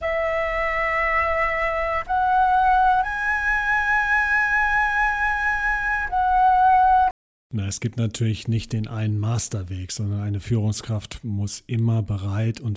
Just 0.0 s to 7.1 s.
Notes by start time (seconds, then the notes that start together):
0.00 E5
2.07 F#5
3.02 G#5
6.09 F#5